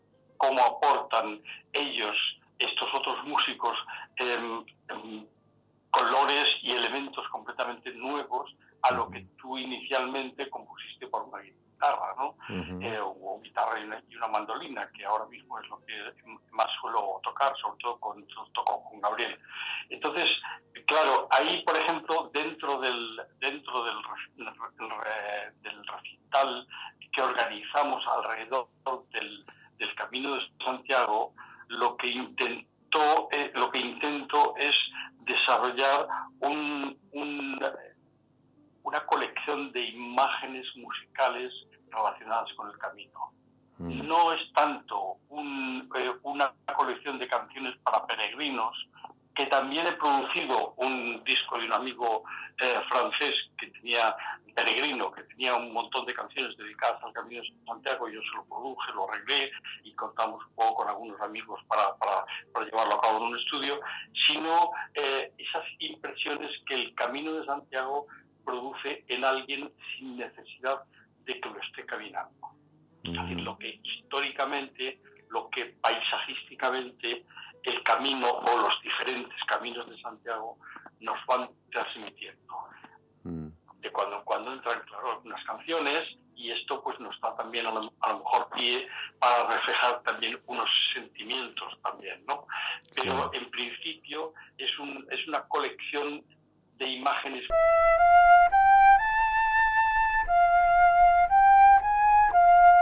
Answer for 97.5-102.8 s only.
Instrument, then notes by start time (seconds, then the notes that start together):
flute
97.50 E5
97.97 F5
98.51 G5
98.97 A5
100.27 F5
101.29 G5
101.81 G#5
102.32 F5